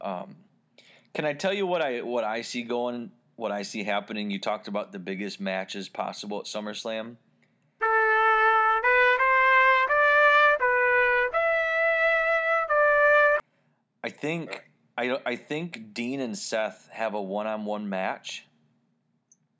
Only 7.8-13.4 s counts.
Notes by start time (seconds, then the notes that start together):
7.81 A4
8.82 B4
9.18 C5
9.88 D5
10.60 B4
11.32 E5
12.68 D5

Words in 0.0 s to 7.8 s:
Um, can I tell you what I what I see going, what I see happening? You talked about the biggest matches possible at SummerSlam.